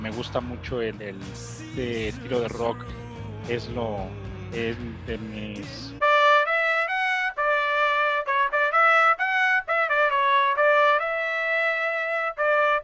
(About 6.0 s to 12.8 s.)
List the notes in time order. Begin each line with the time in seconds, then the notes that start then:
6.00 D5
6.45 E5
6.88 F#5
7.36 D5
8.26 C#5
8.51 D5
8.71 E5
9.18 F#5
9.67 E5
9.89 D5
10.10 C#5
10.56 D5
10.99 E5
12.37 D5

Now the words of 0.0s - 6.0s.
me gusta mucho el, estilo de rock. Es lo es de mis